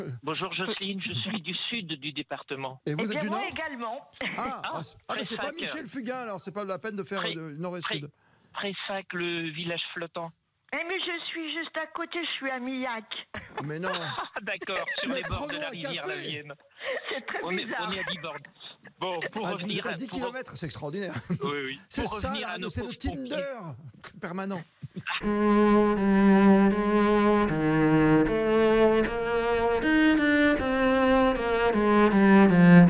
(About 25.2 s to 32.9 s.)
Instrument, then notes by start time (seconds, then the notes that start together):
cello
25.23 G#3
25.97 G3
26.71 G#3
27.49 D#3
28.27 A3
29.06 A#3
29.82 D#4
30.17 D4
30.59 C4
31.35 A#3
31.73 G#3
32.11 G3
32.49 F3